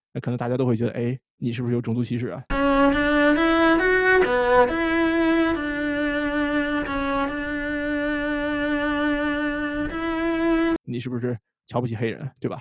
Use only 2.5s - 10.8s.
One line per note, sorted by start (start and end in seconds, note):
2.50 2.92 C#4
2.92 3.36 D4
3.36 3.79 E4
3.79 4.22 F#4
4.24 4.68 B3
4.68 5.55 E4
5.55 6.85 D4
6.86 7.28 C#4
7.28 9.89 D4
9.89 10.76 E4